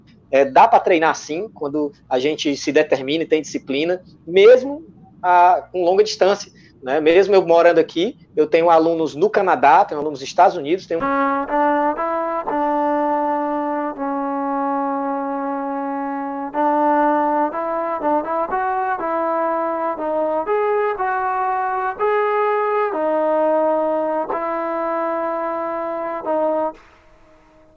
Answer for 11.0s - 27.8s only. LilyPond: \new Staff \with { instrumentName = "trombone" } { \time 4/4 \tempo 4 = 122 cis'4 d'4 e'4 d'4~ | d'2 cis'2~ | cis'2.~ cis'16 d'8.~ | d'4~ d'16 e'4 d'8 e'8 fis'8.~ |
fis'16 e'2 dis'4 gis'8.~ | gis'16 fis'2 gis'4.~ gis'16~ | gis'16 dis'2~ dis'8. e'4~ | e'2. dis'4 | }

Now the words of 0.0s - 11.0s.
é, dá para treinar sim, quando a gente se determina e tem disciplina, mesmo a, com longa distância. Né? Mesmo eu morando aqui, eu tenho alunos no Canadá, tenho alunos nos Estados Unidos, tenho